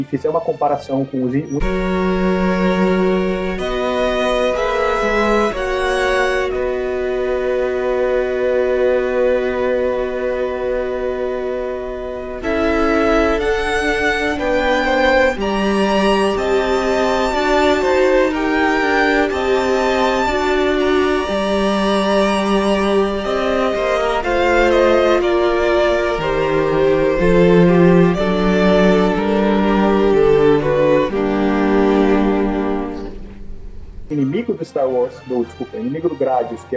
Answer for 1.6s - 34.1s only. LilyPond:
<<
  \new Staff \with { instrumentName = "violin" } { \time 4/4 \tempo 4 = 61 cis''2 dis''4 e''4 | fis''4 dis''2.~ | dis''2. e''4 | fis''4 g''4 ais''4 a''4~ |
a''4 g''4 a''4. ais''8~ | ais''2 dis''4 f''8 dis''8 | d''4 c''2 d''4 | ais'4 a'8 b'8 g'2 | }
  \new Staff \with { instrumentName = "violin" } { \time 4/4 ais'2 b'2 | cis''4 b'2.~ | b'2. a'4~ | a'4 b'8 c''8 d''4 dis''4 |
d''8 c''8 ais'4 dis''4 d''4~ | d''2~ d''8 c''16 ais'16 c''4 | ais'2 a'8 g'8 a'4~ | a'8 g'4 fis'8 d'2 | }
  \new Staff \with { instrumentName = "viola" } { \time 4/4 fis'2. gis'4 | fis'1~ | fis'2. e'4 | d'2 g'2 |
fis'4 g'2 fis'4 | g'2. f'4~ | f'4 g'4 f'4 d'4~ | d'2 ais2 | }
  \new Staff \with { instrumentName = "cello" } { \time 4/4 fis2 b4 ais8 gis8 | ais4 b2.~ | b2. cis'4 | d'4 b4 g4 c'4 |
d'8 dis'4 d'8 c'4 d'4 | g2 c'8 ais8 a4 | ais4 dis4 f4 fis4 | g4 d4 g2 | }
>>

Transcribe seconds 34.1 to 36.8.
inimigo do Star Wars, do, desculpa, o inimigo do Gradius, que